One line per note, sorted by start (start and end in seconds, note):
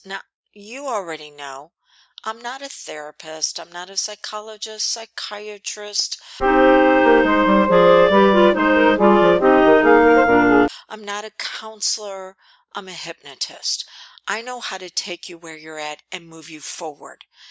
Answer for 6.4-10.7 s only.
6.40 7.03 C4
6.40 7.68 D#4
6.40 7.25 G4
6.40 7.70 C5
7.04 7.23 A#3
7.23 7.45 G#3
7.23 8.10 C5
7.46 7.67 G3
7.68 8.09 F3
7.68 8.11 G#4
7.68 8.55 D5
8.09 8.52 G3
8.09 8.33 G4
8.09 8.53 B4
8.33 8.53 F4
8.53 8.98 G#3
8.53 8.96 D#4
8.53 8.98 C5
8.53 8.74 C5
8.74 8.95 A#4
8.95 9.20 G3
8.95 9.40 F4
8.95 9.37 G#4
8.95 9.40 D5
9.20 9.40 F3
9.37 9.61 C4
9.37 10.26 D#4
9.37 9.80 G4
9.37 9.83 D#5
9.65 9.82 D#3
9.80 10.25 A#3
9.80 10.02 G#4
9.80 10.68 F5
10.04 10.15 A#4
10.15 10.25 C5
10.25 10.67 A#2
10.25 10.68 D4
10.25 10.46 A#4
10.46 10.67 G#4